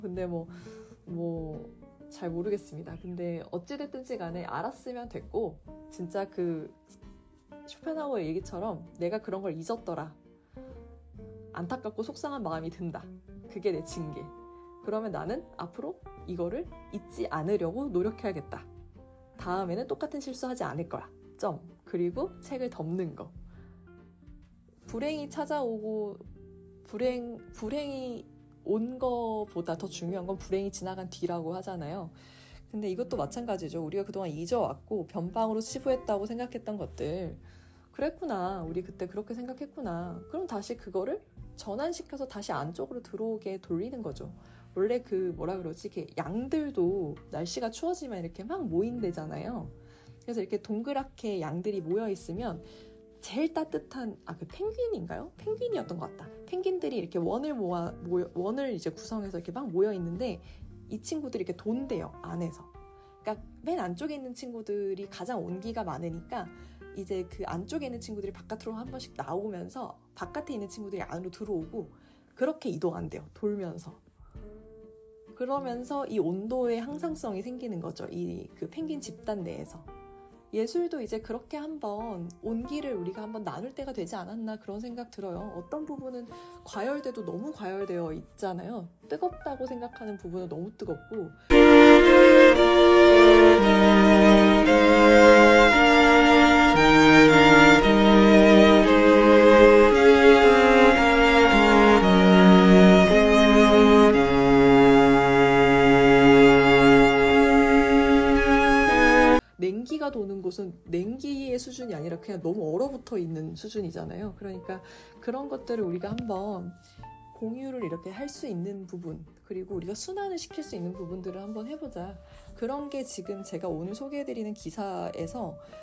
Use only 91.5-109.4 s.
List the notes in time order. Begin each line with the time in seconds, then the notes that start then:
91.50 A#3 D4 F4 A#4
92.01 D#4 C5
92.55 F4 A#4 D5
93.09 A3
93.57 G3 D#4 D#5
94.65 G#3 C5 F5
95.70 A#3 D4 A#4
96.74 D#3 D#4 G5
97.28 D4 F5
97.82 G3 D#4 D#5
98.83 G#3 G#4 C5
99.91 C#4 F5
100.42 C4
100.95 A#3 A#4
101.52 G#3
102.01 F#3 D#5
103.09 G#3 C4 G#4
104.12 C#3 C#4 F5
107.30 C#4
108.36 G#5
108.87 B3 D#4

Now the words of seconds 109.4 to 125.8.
냉기가 도는 곳은 냉기의 수준이 아니라 그냥 너무 얼어붙어 있는 수준이잖아요. 그러니까 그런 것들을 우리가 한번 공유를 이렇게 할 수 있는 부분, 그리고 우리가 순환을 시킬 수 있는 부분들을 한번 해보자. 그런 게 지금 제가 오늘 소개해드리는 기사에서